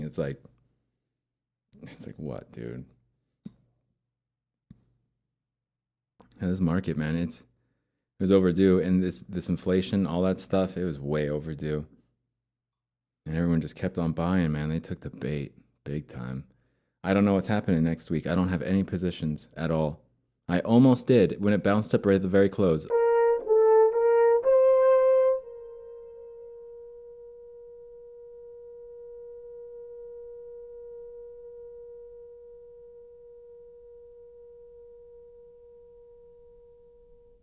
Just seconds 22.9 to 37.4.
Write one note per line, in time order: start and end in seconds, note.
22.90 23.40 A#4
23.46 23.92 A4
23.92 24.42 A#4
24.43 25.43 C5
25.43 37.43 A#4